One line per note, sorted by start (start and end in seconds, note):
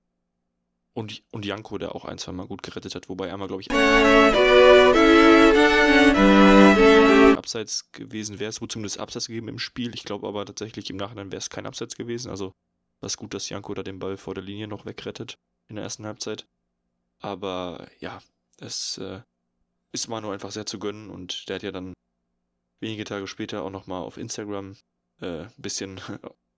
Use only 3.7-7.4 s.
3.70 4.32 A3
3.70 4.31 C#4
3.70 4.31 C#5
3.70 4.03 F#5
4.03 4.33 E5
4.33 4.95 B3
4.33 4.93 F#4
4.33 4.92 B4
4.33 4.93 D5
4.92 5.55 C#4
4.92 5.53 E4
4.92 6.13 A4
4.92 5.53 E5
5.54 5.85 D4
5.54 6.16 D4
5.54 6.13 F#5
5.86 6.14 C#4
6.13 6.75 G3
6.13 6.75 D4
6.13 6.74 B4
6.13 7.35 E5
6.74 7.35 A3
6.74 7.35 C#4
6.74 7.05 A4
7.07 7.35 G4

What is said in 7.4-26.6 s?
abseits gewesen wäre. Es wurde zumindest abseits gegeben im Spiel. Ich glaube aber tatsächlich im Nachhinein wäre es kein Abseits gewesen. Also war gut, dass Janko da den Ball vor der Linie noch wegrettet in der ersten Halbzeit. Aber ja, es äh, ist Manu einfach sehr zu gönnen und der hat ja dann wenige Tage später auch nochmal auf Instagram äh, ein bisschen